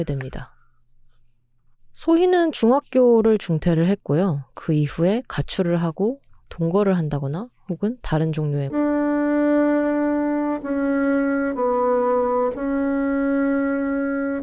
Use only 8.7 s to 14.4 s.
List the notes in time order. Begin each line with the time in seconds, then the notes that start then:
8.70 D4
10.63 C#4
11.54 B3
12.55 C#4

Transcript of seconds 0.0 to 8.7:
됩니다. 소희는 중학교를 중퇴를 했고요. 그 이후에 가출을 하고 동거를 한다거나 혹은 다른 종류의